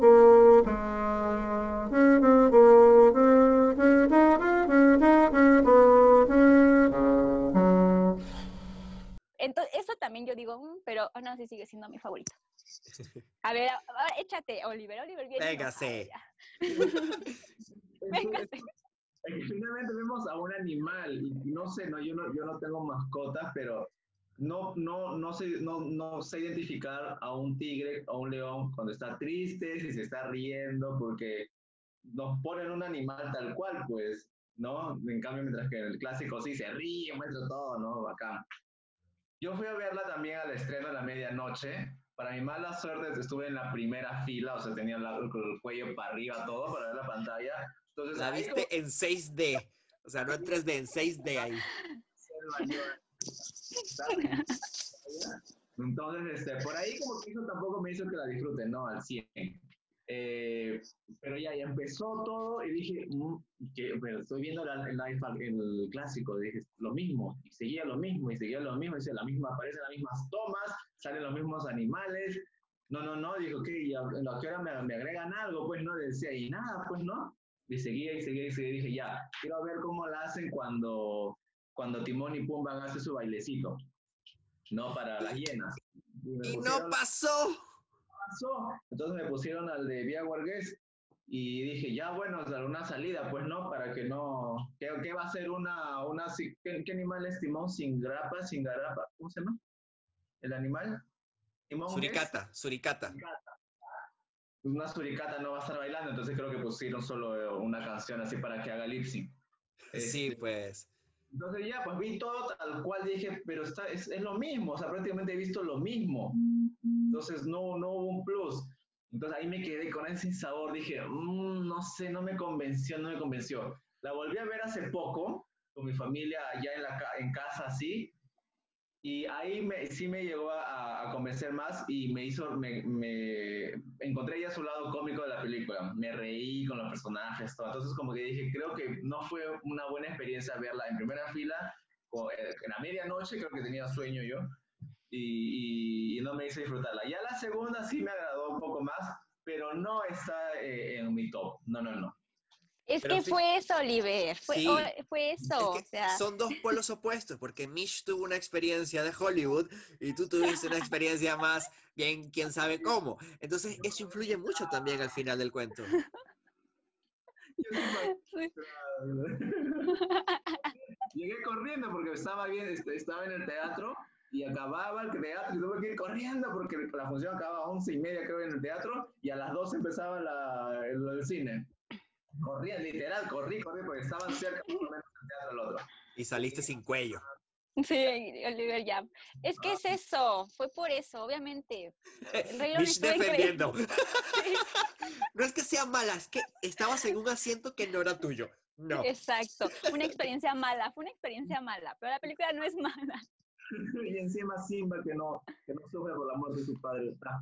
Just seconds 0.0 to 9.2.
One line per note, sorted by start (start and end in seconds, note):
0.00 0.62 A#3
0.65 1.89 G#3
1.89 2.20 C#4
2.20 2.50 C4
2.50 3.12 A#3
3.12 3.75 C4
3.76 4.08 C#4
4.10 4.39 D#4
4.39 4.67 F4
4.67 4.98 C#4
4.99 5.31 D#4
5.32 5.63 C#4
5.64 6.26 B3
6.27 6.89 C#4
6.89 7.52 C#3
7.53 8.15 F#3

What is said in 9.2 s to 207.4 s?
entonces eso también yo digo, "Mm", pero aún así sigue siendo mi favorito. A ver, ahora échate, Oliver, Oliver viene. Véngase. Véngase. Finalmente vemos a un animal y no sé, no, yo, no, yo no tengo mascotas, pero no, no, no, sé, no, no sé identificar a un tigre o un león cuando está triste, si se está riendo, porque nos ponen un animal tal cual, pues, ¿no? En cambio, mientras que el clásico sí se ríe, muestra todo, ¿no? Bacán. Yo fui a verla también al estreno a la medianoche. Para mi mala suerte estuve en la primera fila, o sea, tenía el cuello para arriba, todo, para ver la pantalla. Entonces, La viste en 6D, o sea, no en 3D, en 6D ahí. Entonces, este, por ahí como que eso tampoco me hizo que la disfrute, ¿no? Al 100. Eh, pero ya, ya empezó todo y dije, mm, que, pero estoy viendo la, el, el, clásico, dije, lo mismo, y seguía lo mismo, y seguía lo mismo, y la misma, aparecen las mismas tomas, salen los mismos animales. No, no, no, dijo, que a qué hora me, me, agregan algo? Pues no, decía, y nada, pues no. Y seguía y seguía y seguía, y dije, ya, quiero ver cómo la hacen cuando, cuando Timón y Pumba hacen su bailecito. No para las hienas. Y, no pasó. pasó. Entonces me pusieron al de Vía Guargués y dije, ya bueno, una salida, pues no, para que no. ¿Qué, qué va a ser una. una ¿qué, animal es timón sin grapa, sin garapa? ¿Cómo se llama? ¿El animal? ¿Timón suricata, suricata. Una suricata no va a estar bailando, entonces creo que pusieron solo una canción así para que haga lip sync. Sí, este, pues. Entonces ya, pues vi todo tal cual dije, pero está, es, es, lo mismo, o sea, prácticamente he visto lo mismo. Entonces no, no hubo un plus. Entonces ahí me quedé con ese sabor, dije, mmm, no sé, no me convenció, no me convenció. La volví a ver hace poco, con mi familia allá en, la, en casa así, y ahí me, sí me llegó a, a, convencer más y me hizo, me, me, encontré ya su lado cómico de la película. Me reí con los personajes, todo. Entonces como que dije, creo que no fue una buena experiencia verla en primera fila, en la medianoche, creo que tenía sueño yo, y, y, no me hice disfrutarla. Ya la segunda sí me agradó un poco más, pero no está eh, en mi top. No, no, no. Es que fue eso, Oliver, fue, fue eso. o sea. Son dos polos opuestos, porque Mish tuvo una experiencia de Hollywood y tú tuviste una experiencia más bien quién sabe cómo. Entonces, eso influye mucho también al final del cuento. Llegué corriendo porque estaba bien, este, estaba en el teatro y acababa el teatro y tuve que ir corriendo porque la función acababa a once y media creo en el teatro y a las dos empezaba la, el, el cine. Corría, literal, corrí, corrí, porque estaban cerca por lo menos el teatro al otro. Y saliste sin cuello. Sí, Oliver ya. Es que es eso, fue por eso, obviamente. El rey defendiendo. No es que sea mala, es que estabas en un asiento que no era tuyo. No. Exacto, una experiencia mala, fue una experiencia mala, pero la película no es mala. y encima Simba que no, que no sufre por la muerte de su padre.